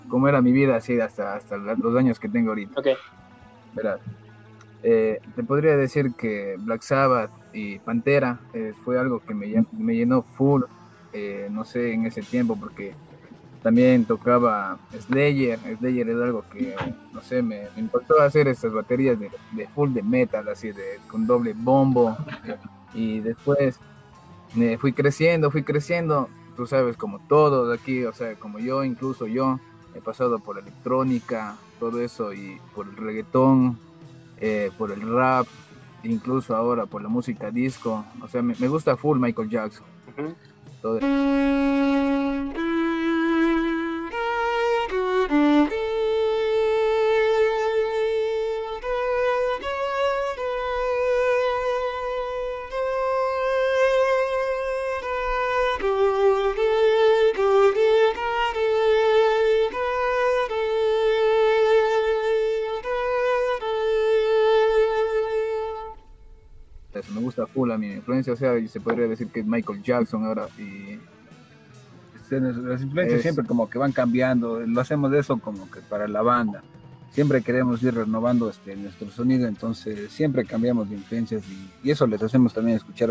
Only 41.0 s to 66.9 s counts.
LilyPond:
\new Staff \with { instrumentName = "violin" } { \time 4/4 \tempo 4 = 77 cis'2 e'2 | ais'4 fis'8 d'8 a'2~ | a'2 b'4 cis''4 | b'2. c''4~ |
c''2 b'4 g'4 | a'4 g'8 a'8 ais'8 a'4. | b'4 a'2. | b'4 a'2. | }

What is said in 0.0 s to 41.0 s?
cómo era mi vida así hasta, hasta los años que tengo ahorita. Ok. Verás. Eh, te podría decir que Black Sabbath y Pantera eh, fue algo que me, me llenó full, eh, no sé, en ese tiempo, porque también tocaba Slayer, Slayer es algo que, no sé, me, importó hacer estas baterías de, full de metal, así, de, con doble bombo, y después me fui creciendo, fui creciendo, tú sabes, como todos aquí, o sea, como yo, incluso yo, he pasado por electrónica, todo eso, y por el reggaetón, eh, por el rap, incluso ahora por la música disco. O sea, me, gusta full Michael Jackson. Todo